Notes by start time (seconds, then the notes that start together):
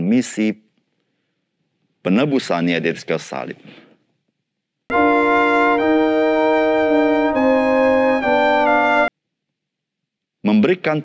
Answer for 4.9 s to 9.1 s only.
4.90 D4 F4 A#4 F5
5.78 D#4 G5
6.88 D4
7.32 C4 C5 G#5
8.21 B3 D4 D5 G5
8.66 F5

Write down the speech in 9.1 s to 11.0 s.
Memberikan